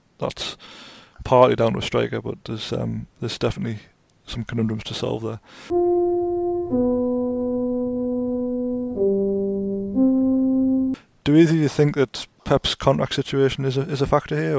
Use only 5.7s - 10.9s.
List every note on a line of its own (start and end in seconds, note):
5.70 6.70 F4
6.70 8.95 B3
8.95 9.94 G3
9.94 10.94 C4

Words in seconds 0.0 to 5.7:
that's partly down to a striker, but there's um, there's definitely some conundrums to solve there.